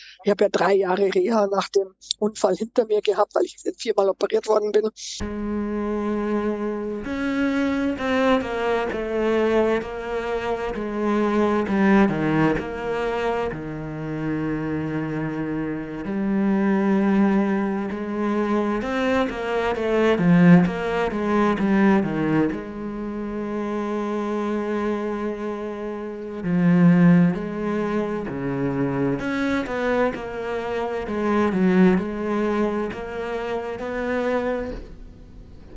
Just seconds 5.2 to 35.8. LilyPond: \new Staff \with { instrumentName = "cello" } { \time 4/4 \tempo 4 = 65 gis2 cis'4 c'8 ais8 | a4 ais4 gis4 g8 dis8 | ais4 dis2~ dis8. g16~ | g4.~ g16 gis4 c'8 ais8 a16~ |
a16 f8 ais8 gis8 g8 dis8 gis4~ gis16~ | gis2. f4 | gis4 cis4 cis'8 b8 ais4 | gis8 fis8 gis4 ais4 b4 | }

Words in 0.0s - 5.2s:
ich habe ja drei Jahre Reha nach dem Unfall hinter mir gehabt, weil ich viermal operiert worden bin